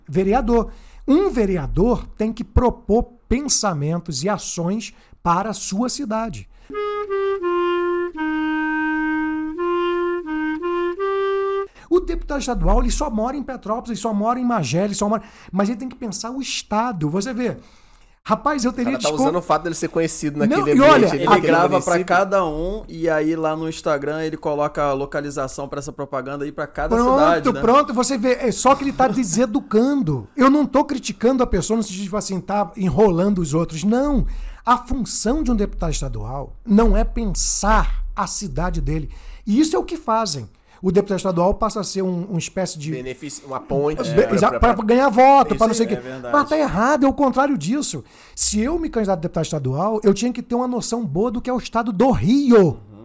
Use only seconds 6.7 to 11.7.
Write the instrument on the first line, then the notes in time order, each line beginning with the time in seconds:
clarinet
6.70 G#4
7.07 G4
7.39 F4
8.14 D#4
9.54 F4
10.22 D#4
10.59 F4
10.96 G4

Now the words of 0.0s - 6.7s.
Vereador. Um vereador tem que propor pensamentos e ações para a sua cidade.